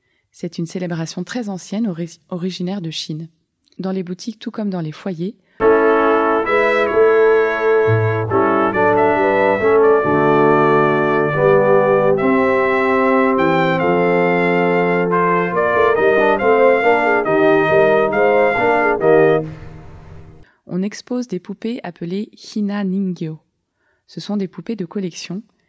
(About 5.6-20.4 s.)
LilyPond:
<<
  \new Staff \with { instrumentName = "trumpet" } { \time 4/4 \tempo 4 = 139 a'2 e''4 cis''4~ | cis''2~ cis''16 a'4 d''8 e''16~ | e''4.~ e''16 d''2~ d''16~ | d''2.~ d''16 e''8.~ |
e''2 g''4 f''4~ | f''2 c''4 d''4 | dis''4 f''2 dis''4~ | dis''4 f''2 dis''4 | }
  \new Staff \with { instrumentName = "horn" } { \time 4/4 e'2 b'4 a'4~ | a'2~ a'16 e'4 a'8.~ | a'16 b'4 a'4 fis'4.~ fis'16~ | fis'4~ fis'16 g'2~ g'8.~ |
g'2. a'4~ | a'2. ais'4~ | ais'4 c''4 ais'8 gis'8 g'4 | ais'4 c''4 ais'8 gis'8 g'4 | }
  \new Staff \with { instrumentName = "trombone" } { \time 4/4 cis'2 e'2~ | e'2~ e'16 cis'4 d'8.~ | d'4~ d'16 cis'4 a4.~ a16~ | a4~ a16 b2 c'8.~ |
c'1~ | c'2 f'2 | dis'8 d'8 c'4 d'4 dis'4~ | dis'2 d'4 ais4 | }
  \new Staff \with { instrumentName = "tuba" } { \time 4/4 a2 gis4 a4~ | a4~ a16 a,4 g4 fis8.~ | fis16 g4 a4 d4.~ d16~ | d4~ d16 g2 c'8.~ |
c'2 e4 f4~ | f2. ais8 a8 | g4 a4 ais4 dis4 | g4 gis4 ais4 dis4 | }
>>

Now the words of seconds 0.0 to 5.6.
C'est une célébration très ancienne originaire de Chine. Dans les boutiques tout comme dans les foyers,